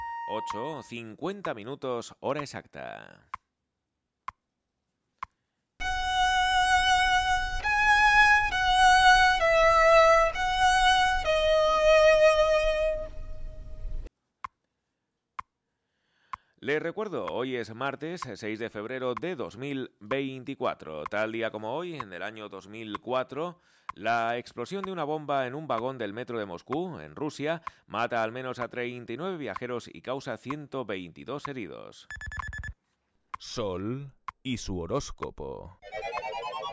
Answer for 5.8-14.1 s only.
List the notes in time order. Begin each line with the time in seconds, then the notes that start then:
5.80 F#5
7.63 G#5
8.51 F#5
9.40 E5
10.34 F#5
11.24 D#5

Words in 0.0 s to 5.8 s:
8, 50 minutos, hora exacta.